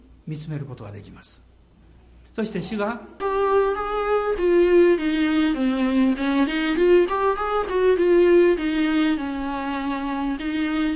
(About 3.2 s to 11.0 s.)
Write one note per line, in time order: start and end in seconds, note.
3.20 3.75 G4
3.75 4.35 G#4
4.38 4.98 F4
4.98 5.54 D#4
5.54 6.14 C4
6.16 6.46 C#4
6.46 6.76 D#4
6.76 7.06 F4
7.09 7.36 G4
7.36 7.66 G#4
7.69 7.96 F#4
7.96 8.56 F4
8.57 9.17 D#4
9.17 10.37 C#4
10.39 10.96 D#4